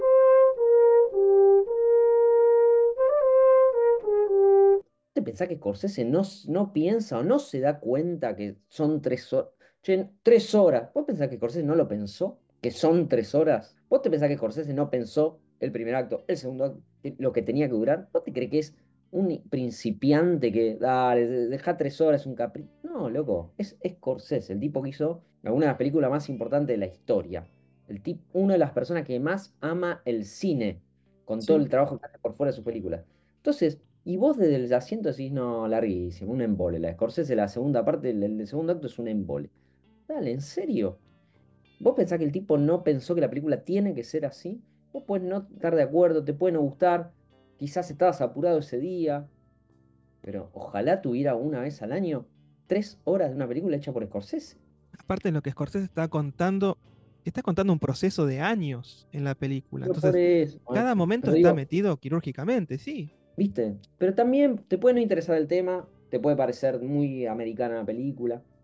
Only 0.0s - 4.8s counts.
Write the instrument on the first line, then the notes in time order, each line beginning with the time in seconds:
horn
0.00 C5
0.56 A#4
1.12 G4
1.66 A#4
2.96 C5
3.08 D5
3.21 C5
3.73 A#4
4.03 G#4
4.26 G4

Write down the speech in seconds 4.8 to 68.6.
¿Vos te pensás que Scorsese no, no piensa o no se da cuenta que son tres horas? Che, tres horas. ¿Vos pensás que Scorsese no lo pensó? ¿Que son tres horas? ¿Vos te pensás que Scorsese no pensó el primer acto, el segundo acto, lo que tenía que durar? ¿Vos te crees que es un principiante que, dale, deja tres horas, un capricho. No, loco, es Scorsese, el tipo que hizo alguna de las películas más importantes de la historia. El tipo, una de las personas que más ama el cine, con todo el trabajo que hace por fuera de sus películas. Entonces, y vos desde el asiento decís, no, larguísimo, un embole. La de Scorsese, la segunda parte, el, el segundo acto es un embole. Dale, ¿en serio? ¿Vos pensás que el tipo no pensó que la película tiene que ser así? Vos puedes no estar de acuerdo, te puede no gustar, quizás estabas apurado ese día, pero ojalá tuviera una vez al año tres horas de una película hecha por Scorsese. Aparte de lo que Scorsese está contando, está contando un proceso de años en la película. Pero Entonces, eso, cada momento está digo, metido quirúrgicamente, sí. ¿viste? Pero también te puede no interesar el tema, te puede parecer muy americana la película,